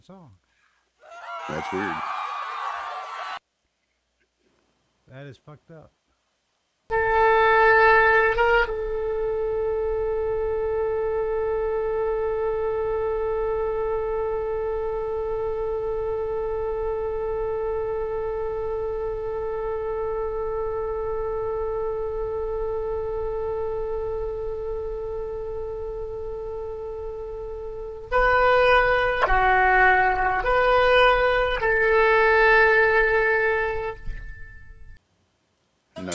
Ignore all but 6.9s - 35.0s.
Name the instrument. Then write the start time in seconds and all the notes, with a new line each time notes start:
oboe
6.90 A4
8.35 A#4
8.68 A4
28.11 B4
29.26 F#4
30.43 B4
31.60 A4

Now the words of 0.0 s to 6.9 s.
song. That's weird. That is fucked up.